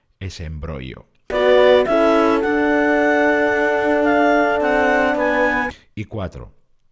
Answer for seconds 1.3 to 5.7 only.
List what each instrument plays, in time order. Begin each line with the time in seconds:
1.30 cello B3, horn F#4 B4, clarinet D5
1.85 cello C#4, horn E4 A4, clarinet E5
2.41 horn D4, cello D4, clarinet F#5
4.04 clarinet F5
4.60 cello C4, clarinet F#5
5.15 cello B3, horn B4, clarinet G#5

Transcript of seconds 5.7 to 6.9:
Y cuatro,